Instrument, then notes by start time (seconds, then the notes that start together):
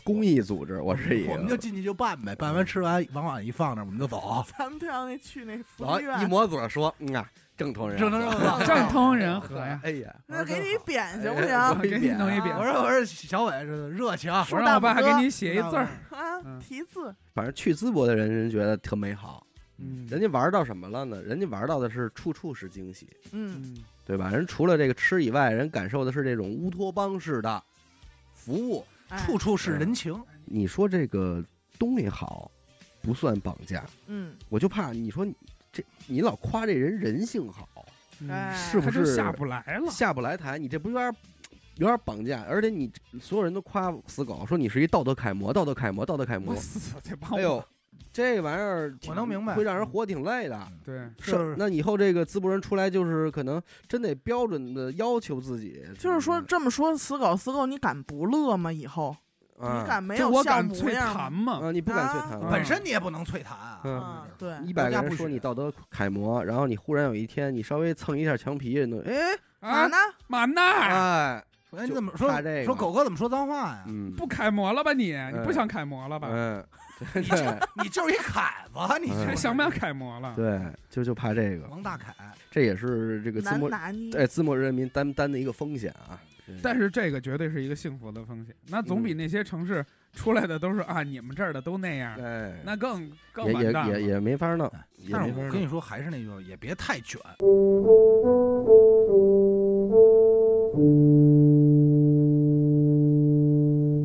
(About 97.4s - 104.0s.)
tuba
97.40 G3
97.84 A3
98.22 B3
98.65 A3
99.07 G3
99.89 A3
100.74 D3